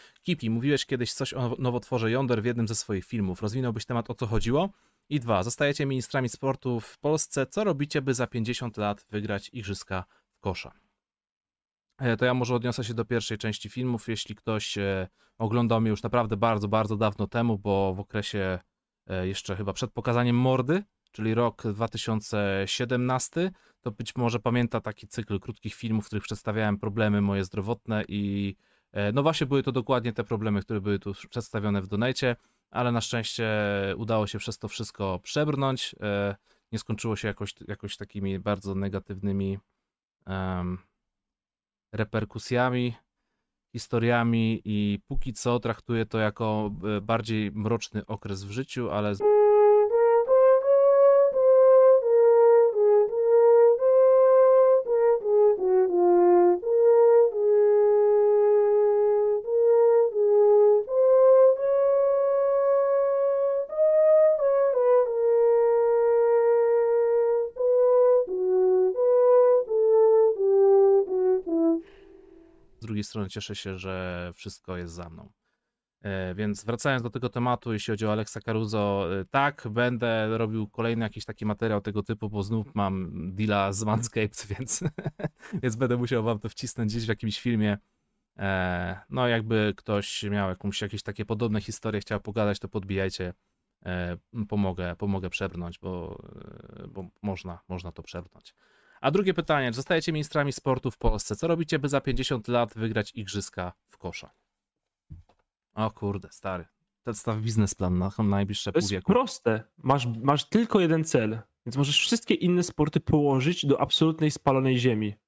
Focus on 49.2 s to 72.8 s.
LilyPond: \new Staff \with { instrumentName = "horn" } { \time 4/4 \tempo 4 = 85 gis'4 ais'8 c''8 cis''4 c''4 | ais'4 gis'8 ais'4 c''4. | ais'8 gis'8 fis'8 f'4 ais'4 gis'8~ | gis'2~ gis'8 ais'4 gis'8~ |
gis'8 c''4 cis''2~ cis''8~ | cis''8 dis''4 cis''8 b'8 ais'4.~ | ais'2 b'4 fis'4 | b'4 a'4 g'4 fis'8 e'8 | }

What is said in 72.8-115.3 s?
drugiej strony cieszę się, że wszystko jest za mną. E, Więc wracając do tego tematu, jeśli chodzi o Alexa Caruso, e, tak, będę robił kolejny jakiś taki materiał tego typu, bo znów mam deala z Manscaped, więc, więc będę musiał wam to wcisnąć gdzieś w jakimś filmie. No, jakby ktoś miał jakąś, jakieś takie podobne historie, chciał pogadać, to podbijajcie pomogę, pomogę przebrnąć, bo, e, bo można, można to przebrnąć. A drugie pytanie, czy zostajecie ministrami sportu w Polsce? Co robicie, by za 50 lat wygrać igrzyska w kosza? O kurde, stary. Przedstaw biznesplan na najbliższe To pół jest wieku. proste. Masz, masz tylko jeden cel, więc możesz wszystkie inne sporty położyć do absolutnej spalonej ziemi.